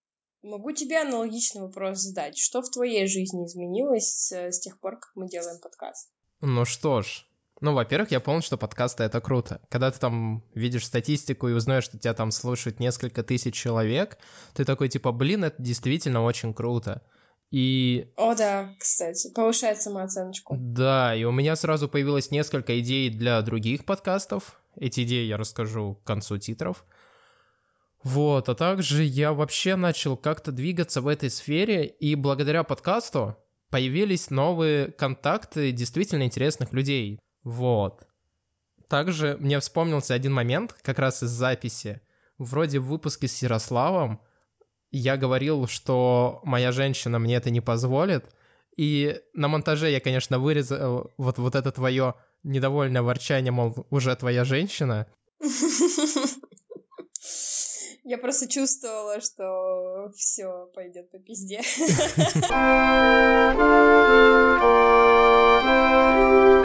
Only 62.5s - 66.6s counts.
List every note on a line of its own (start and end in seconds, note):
62.50 63.55 C4
62.50 63.54 E4
62.50 63.01 C5
62.50 63.53 G5
63.01 63.52 A#4
63.54 64.05 D4
63.54 65.62 F4
63.54 64.57 A4
63.54 64.59 F5
64.05 64.57 C4
64.59 65.60 A#3
64.59 65.61 D5
64.59 66.64 G5
65.60 66.64 C4
65.60 66.64 E4
65.60 66.12 C5
66.14 66.64 G4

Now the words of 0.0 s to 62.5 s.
Могу тебе аналогичный вопрос задать. Что в твоей жизни изменилось с, с тех пор, как мы делаем подкаст? Ну что ж, ну, во-первых, я понял, что подкасты— это круто. Когда ты там видишь статистику и узнаешь, что тебя там слушают несколько тысяч человек, ты такой типа, блин, это действительно очень круто. И... О, да, кстати, повышает самооценочку. Да, и у меня сразу появилось несколько идей для других подкастов. Эти идеи я расскажу к концу титров. Вот, а также я вообще начал как-то двигаться в этой сфере, и благодаря подкасту появились новые контакты действительно интересных людей. Вот. Также мне вспомнился один момент, как раз из записи. Вроде в выпуске с Ярославом я говорил, что моя женщина мне это не позволит. И на монтаже я, конечно, вырезал вот, вот это твое недовольное ворчание, мол, уже твоя женщина. Я просто чувствовала, что все пойдет по пизде.